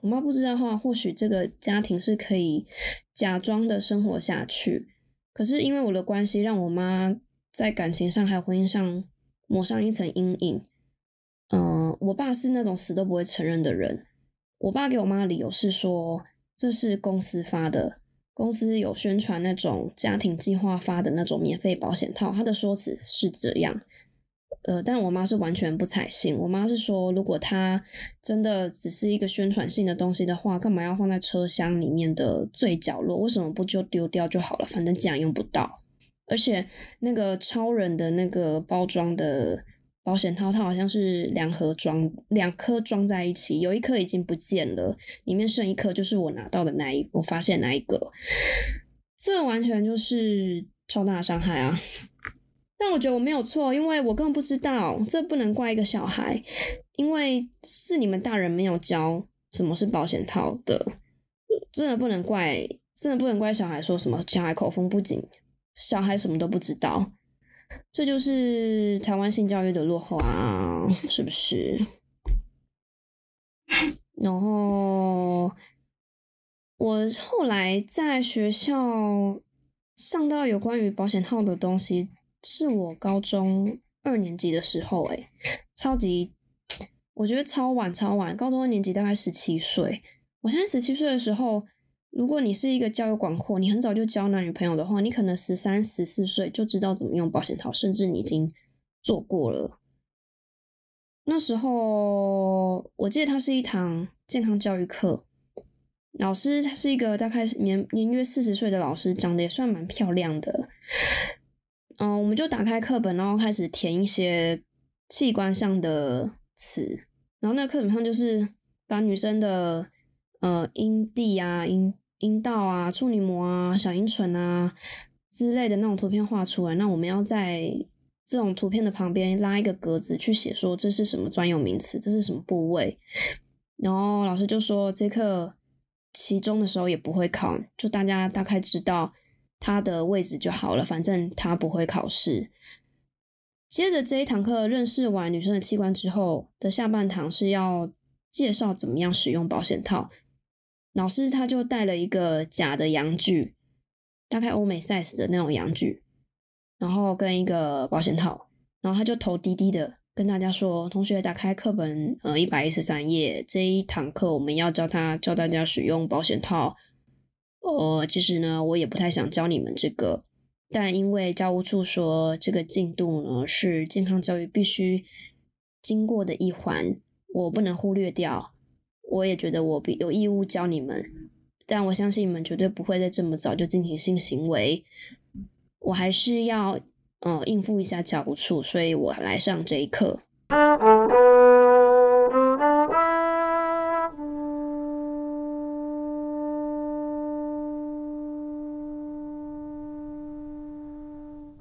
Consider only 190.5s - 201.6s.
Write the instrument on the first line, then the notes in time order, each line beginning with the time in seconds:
trombone
190.50 D4
190.79 A3
191.11 B3
192.30 C4
192.58 D4
192.91 E4
194.11 D4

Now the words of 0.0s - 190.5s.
我妈不知道的话，或许这个家庭是可以假装的生活下去。可是因为我的关系，让我妈在感情上还有婚姻上抹上一层阴影。嗯，我爸是那种死都不会承认的人。我爸给我妈的理由是说，这是公司发的。公司有宣传那种家庭计划发的那种免费保险套，他的说辞是这样，呃，但我妈是完全不采信。我妈是说，如果它真的只是一个宣传性的东西的话，干嘛要放在车厢里面的最角落？为什么不就丢掉就好了？反正既然用不到，而且那个超人的那个包装的。保险套，它好像是两盒装，两颗装在一起，有一颗已经不见了，里面剩一颗，就是我拿到的那一，我发现那一个，这完全就是超大的伤害啊！但我觉得我没有错，因为我根本不知道，这不能怪一个小孩，因为是你们大人没有教什么是保险套的，真的不能怪，真的不能怪小孩说什么小孩口风不紧，小孩什么都不知道。这就是台湾性教育的落后啊，是不是？然后我后来在学校上到有关于保险套的东西，是我高中二年级的时候，诶超级，我觉得超晚超晚，高中二年级大概十七岁，我现在十七岁的时候。如果你是一个交友广阔，你很早就交男女朋友的话，你可能十三、十四岁就知道怎么用保险套，甚至你已经做过了。那时候我记得它是一堂健康教育课，老师他是一个大概年年约四十岁的老师，长得也算蛮漂亮的。嗯，我们就打开课本，然后开始填一些器官上的词，然后那课本上就是把女生的呃阴蒂啊阴。阴道啊、处女膜啊、小阴唇啊之类的那种图片画出来，那我们要在这种图片的旁边拉一个格子去写，说这是什么专有名词，这是什么部位。然后老师就说，这课期中的时候也不会考，就大家大概知道他的位置就好了，反正他不会考试。接着这一堂课认识完女生的器官之后的下半堂是要介绍怎么样使用保险套。老师他就带了一个假的阳具，大概欧美 size 的那种阳具，然后跟一个保险套，然后他就头低低的跟大家说，同学打开课本，呃，一百一十三页，这一堂课我们要教他教大家使用保险套。呃，其实呢，我也不太想教你们这个，但因为教务处说这个进度呢是健康教育必须经过的一环，我不能忽略掉。我也觉得我必有义务教你们，但我相信你们绝对不会在这么早就进行性行为。我还是要呃应付一下教务处，所以我来上这一课。